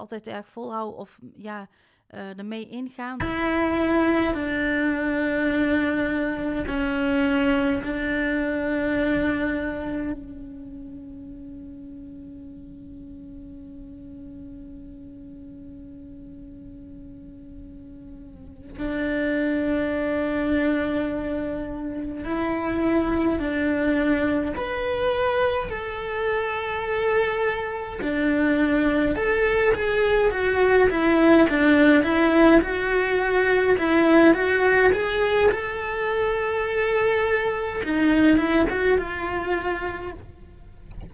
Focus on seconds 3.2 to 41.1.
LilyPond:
\new Staff \with { instrumentName = "cello" } { \time 4/4 \tempo 4 = 52 e'4 d'2 cis'4 | d'2 cis'2~ | cis'1~ | cis'4. d'2~ d'8~ |
d'8 e'4 d'4 b'4 a'8~ | a'4. d'4 a'8 gis'8 fis'8 | e'8 d'8 e'8 fis'4 e'8 fis'8 gis'8 | a'2 dis'8 e'16 fis'16 f'4 | }